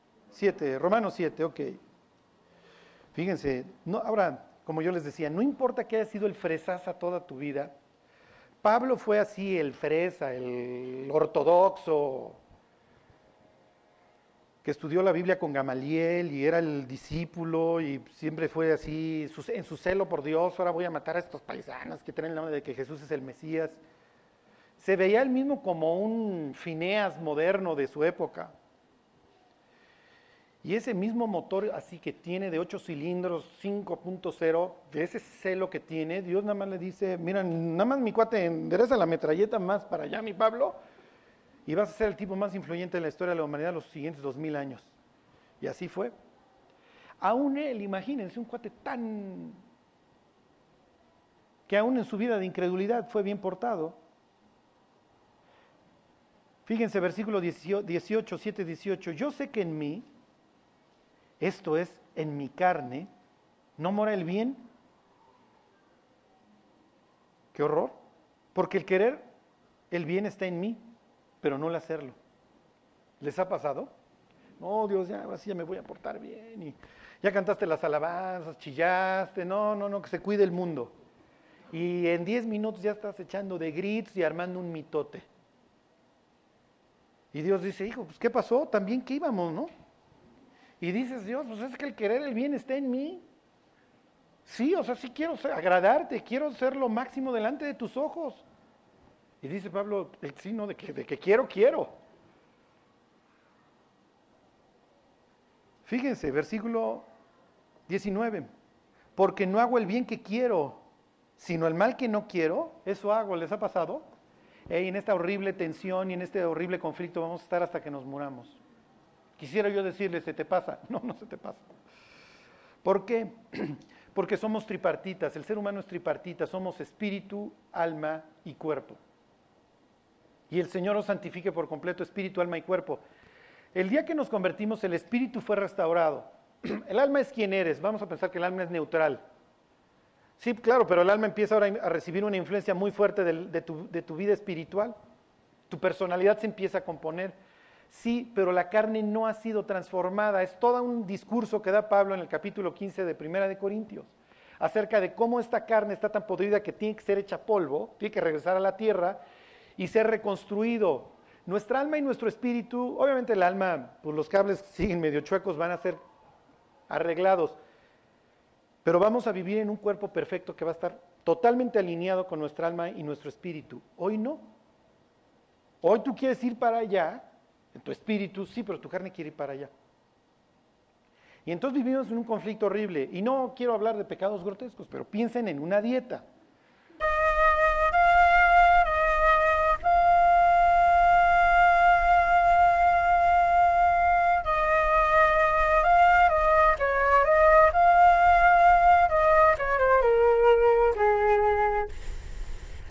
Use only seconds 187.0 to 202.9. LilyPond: \new Staff \with { instrumentName = "flute" } { \time 4/4 \tempo 4 = 129 dis''2 f''2 | dis''2 f''2~ | f''1~ | f''1 |
dis''2. f''4 | dis''4 cis''4 dis''4 f''4~ | f''2 dis''4 cis''8 c''8 | ais'2 gis'2 | }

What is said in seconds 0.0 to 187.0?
Siete, Romanos 7, ok. Fíjense, no, ahora, como yo les decía, no importa que haya sido el fresaza toda tu vida, Pablo fue así, el fresa, el ortodoxo, que estudió la Biblia con Gamaliel y era el discípulo y siempre fue así, en su celo por Dios, ahora voy a matar a estos paisanos que tienen la onda de que Jesús es el Mesías. Se veía él mismo como un Fineas moderno de su época. Y ese mismo motor así que tiene de 8 cilindros, 5.0, de ese celo que tiene, Dios nada más le dice, mira, nada más mi cuate, endereza la metralleta más para allá, mi Pablo, y vas a ser el tipo más influyente en la historia de la humanidad los siguientes dos mil años. Y así fue. Aún él, imagínense, un cuate tan... que aún en su vida de incredulidad fue bien portado. Fíjense, versículo 18, 7, 18. Yo sé que en mí, esto es, en mi carne, no mora el bien. Qué horror. Porque el querer, el bien está en mí, pero no el hacerlo. ¿Les ha pasado? No, Dios, ya, ahora ya me voy a portar bien. Y ya cantaste las alabanzas, chillaste. No, no, no, que se cuide el mundo. Y en 10 minutos ya estás echando de grits y armando un mitote. Y Dios dice, hijo, pues ¿qué pasó? También que íbamos, ¿no? Y dices, Dios, pues es que el querer el bien está en mí. Sí, o sea, sí quiero agradarte, quiero ser lo máximo delante de tus ojos. Y dice Pablo, el sí, no, de que, de que quiero, quiero. Fíjense, versículo 19. Porque no hago el bien que quiero, sino el mal que no quiero, eso hago. ¿Les ha pasado? Ey, en esta horrible tensión y en este horrible conflicto vamos a estar hasta que nos muramos. Quisiera yo decirles, ¿se te pasa? No, no se te pasa. ¿Por qué? Porque somos tripartitas, el ser humano es tripartita, somos espíritu, alma y cuerpo. Y el Señor os santifique por completo espíritu, alma y cuerpo. El día que nos convertimos, el espíritu fue restaurado. el alma es quien eres. Vamos a pensar que el alma es neutral. Sí, claro, pero el alma empieza ahora a recibir una influencia muy fuerte de tu vida espiritual. Tu personalidad se empieza a componer. Sí, pero la carne no ha sido transformada. Es todo un discurso que da Pablo en el capítulo 15 de Primera de Corintios acerca de cómo esta carne está tan podrida que tiene que ser hecha polvo, tiene que regresar a la tierra y ser reconstruido. Nuestra alma y nuestro espíritu, obviamente el alma, pues los cables siguen medio chuecos, van a ser arreglados, pero vamos a vivir en un cuerpo perfecto que va a estar totalmente alineado con nuestra alma y nuestro espíritu. Hoy no. Hoy tú quieres ir para allá, en tu espíritu sí, pero tu carne quiere ir para allá. Y entonces vivimos en un conflicto horrible. Y no quiero hablar de pecados grotescos, pero piensen en una dieta.